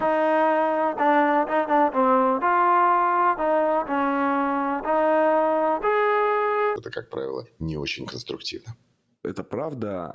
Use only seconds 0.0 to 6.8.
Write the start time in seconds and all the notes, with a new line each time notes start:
0.00 D#4
0.98 D4
1.47 D#4
1.68 D4
1.92 C4
2.41 F4
3.37 D#4
3.86 C#4
4.84 D#4
5.82 G#4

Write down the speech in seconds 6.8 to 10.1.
это, как правило, не очень конструктивно. Это правда,